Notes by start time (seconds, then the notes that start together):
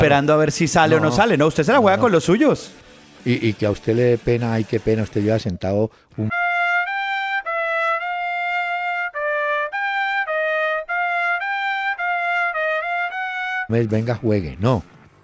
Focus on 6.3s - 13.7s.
6.30 F5
6.86 G5
7.44 E5
7.99 F5
9.14 D5
9.71 G5
10.26 D#5
10.88 F5
11.40 G5
11.97 F5
12.53 D#5
12.81 F5
13.10 F#5